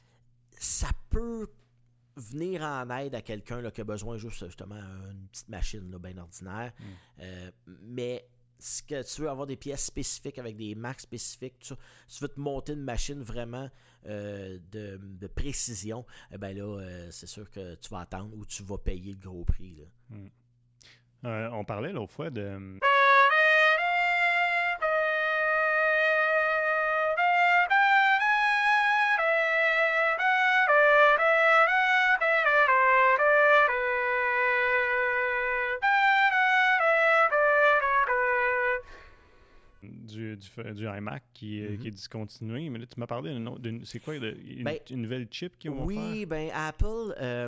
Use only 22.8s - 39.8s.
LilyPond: \new Staff \with { instrumentName = "trumpet" } { \time 4/4 \tempo 4 = 120 cis''4 dis''4 f''2 | dis''1~ | dis''8. f''4 g''4 gis''4~ gis''16~ | gis''8. e''2 fis''4 d''16~ |
d''8. e''4 fis''4 e''8 d''8 c''16~ | c''8. d''4 b'2~ b'16~ | b'2 g''4 fis''4 | e''4 d''4 cis''8 b'4. | }